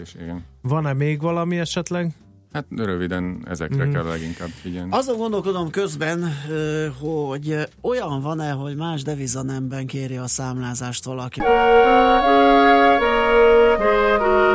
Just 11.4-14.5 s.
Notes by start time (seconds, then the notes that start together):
11.40 A#3 A#4 C#5 F#5
11.83 C4
12.21 C#4 G#4 F5
12.98 A#3 A#4 D#5
13.77 G#3 G#4 C5
14.19 F#4 A#4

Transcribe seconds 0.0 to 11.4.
is, igen. Van-e még valami esetleg? Hát röviden ezekre Mhm. kell leginkább figyelni. Azon gondolkodom közben, hogy olyan van-e, hogy más devizanemben kéri a számlázást valaki.